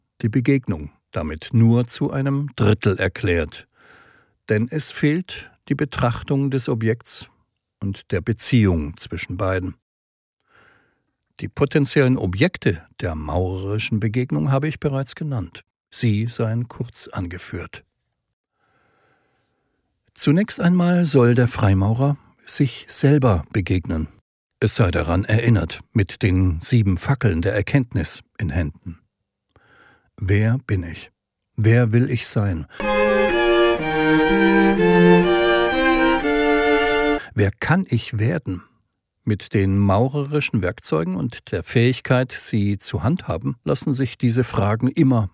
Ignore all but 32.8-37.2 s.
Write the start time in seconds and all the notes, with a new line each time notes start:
32.80 G#3 G#4 C5 G#5
33.06 G4
33.28 A#3 F4 D5
33.78 D#3 D#4 A#4 G5
34.27 G3 E4
34.75 F3 F4 A4 A5
35.23 A#3 D5 G5
35.71 C4 E4 C5
35.96 A#4
36.21 D4 A4 F5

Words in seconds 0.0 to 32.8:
die Begegnung damit nur zu einem Drittel erklärt, denn es fehlt die Betrachtung des Objekts und der Beziehung zwischen beiden. Die potenziellen Objekte der maurerischen Begegnung habe ich bereits genannt. Sie seien kurz angeführt. Zunächst einmal soll der Freimaurer sich selber begegnen. Es sei daran erinnert, mit den sieben Fackeln der Erkenntnis in Händen. Wer bin ich? Wer will ich sein?